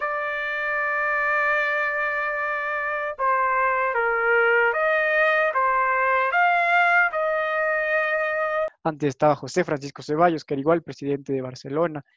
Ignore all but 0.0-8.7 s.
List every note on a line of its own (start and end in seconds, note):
0.00 3.15 D5
3.18 3.94 C5
3.94 4.73 A#4
4.73 5.52 D#5
5.54 6.31 C5
6.31 7.10 F5
7.12 8.68 D#5